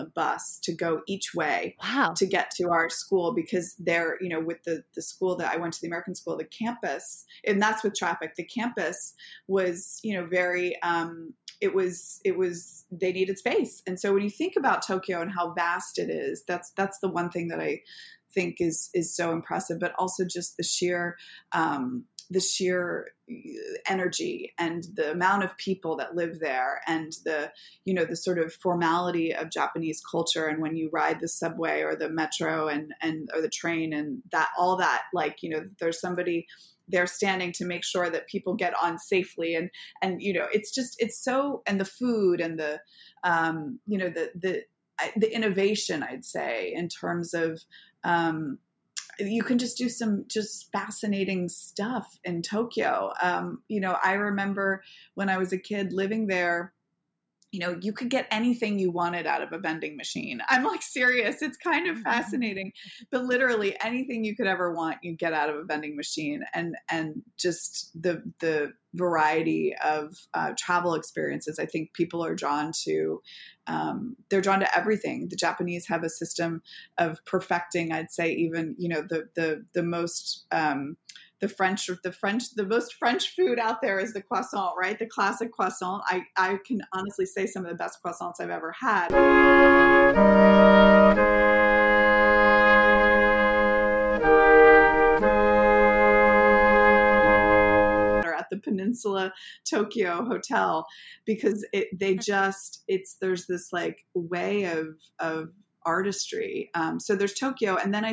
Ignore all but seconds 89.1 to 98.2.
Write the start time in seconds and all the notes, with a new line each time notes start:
89.10 C#3 F4 G#4 C#5
90.12 G3 D#4 A#4 D#5
91.14 G#3 G#4 C5
94.18 D#3 G4 A#4
95.19 G#3 G#4 C5
97.22 G#2